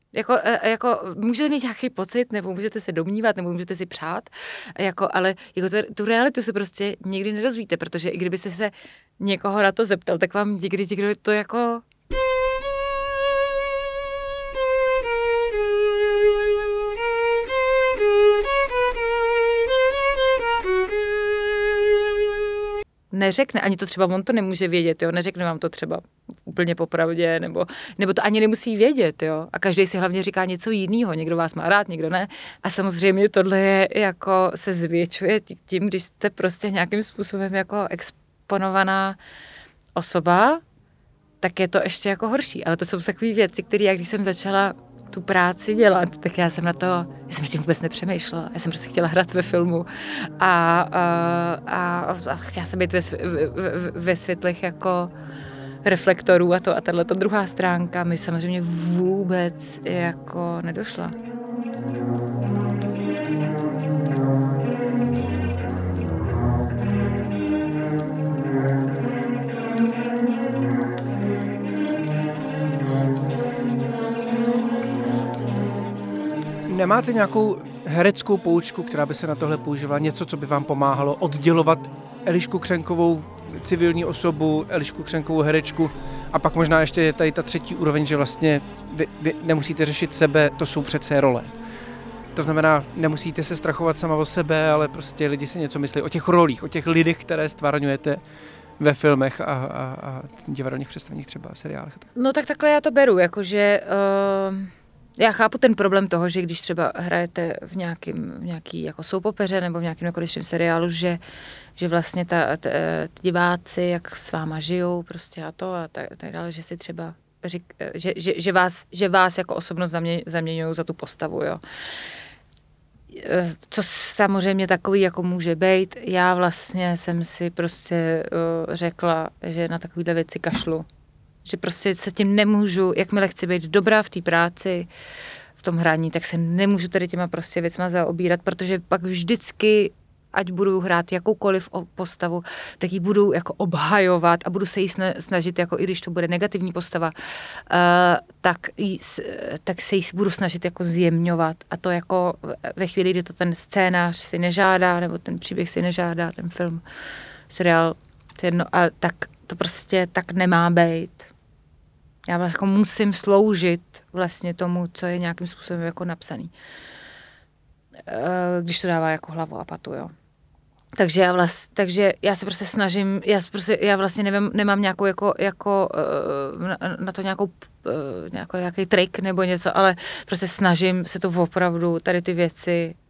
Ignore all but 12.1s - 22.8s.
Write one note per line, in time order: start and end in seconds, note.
12.12 12.61 C5
12.61 14.54 C#5
14.54 15.02 C5
15.02 15.51 A#4
15.51 16.96 G#4
16.96 17.44 A#4
17.48 17.96 C5
17.98 18.43 G#4
18.43 18.68 C#5
18.69 18.94 B4
18.94 19.67 A#4
19.67 19.91 C5
19.91 20.15 C#5
20.15 20.38 C5
20.38 20.63 A#4
20.63 20.88 F#4
20.89 22.83 G#4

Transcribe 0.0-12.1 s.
Jako, e, jako, můžete mít nějaký pocit, nebo můžete se domnívat, nebo můžete si přát, jako, ale jako to, tu realitu se prostě nikdy nedozvíte, protože i kdybyste se někoho na to zeptal, tak vám nikdy nikdo to jako